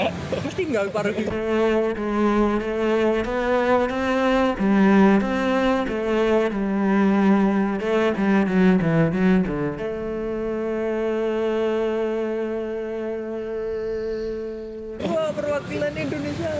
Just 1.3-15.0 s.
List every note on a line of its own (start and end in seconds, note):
1.30 1.95 A3
1.96 2.60 G#3
2.60 3.24 A3
3.24 3.89 B3
3.89 4.54 C4
4.58 5.20 G3
5.20 5.86 C4
5.88 6.50 A3
6.50 7.80 G3
7.80 8.12 A3
8.17 8.47 G3
8.47 8.79 F#3
8.81 9.12 E3
9.12 9.44 F#3
9.47 9.77 D3
9.77 14.99 A3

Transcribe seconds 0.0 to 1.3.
mesti gawe parodi.